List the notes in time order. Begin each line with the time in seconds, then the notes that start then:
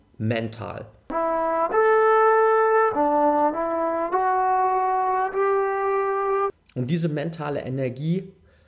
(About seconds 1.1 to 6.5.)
1.10 E4
1.72 A4
2.94 D4
3.52 E4
4.11 F#4
5.32 G4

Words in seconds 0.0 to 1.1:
mental.